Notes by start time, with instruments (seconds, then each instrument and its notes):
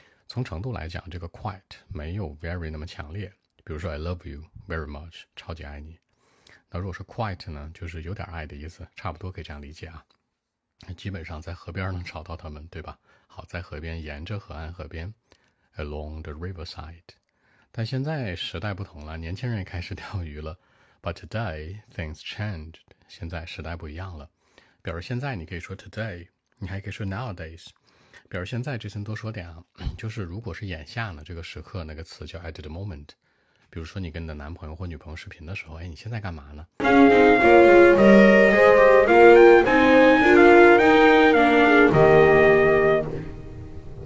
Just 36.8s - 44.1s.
36.80 viola C#4, double bass C#4, horn G#4, trumpet F5
37.09 double bass C4, viola D#4
37.41 double bass A#3, viola F4, horn C#5
37.66 double bass G#3
37.96 double bass G3, viola A#4, trumpet D#5
38.52 double bass G#3, viola G#4, horn C5
38.76 viola G4
39.06 double bass A#3, viola F4, horn A#4, trumpet F5
39.35 trumpet G5
39.63 double bass C4, viola D#4, horn C5, trumpet G#5
40.21 double bass D4, viola F4, horn A#4
40.36 trumpet F5
40.78 double bass D#4, viola D#4, trumpet G5
41.33 double bass A#3, viola D4, trumpet F5
41.65 horn G#4
41.91 double bass D#3, viola A#3, horn G4, trumpet D#5